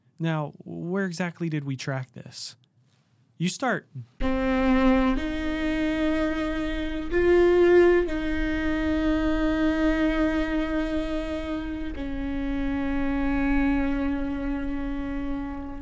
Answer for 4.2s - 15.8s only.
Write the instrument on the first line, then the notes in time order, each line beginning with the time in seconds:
viola
4.20 C4
5.17 D#4
7.10 F4
8.06 D#4
11.95 C#4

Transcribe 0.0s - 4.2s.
Now, where exactly did we track this? You start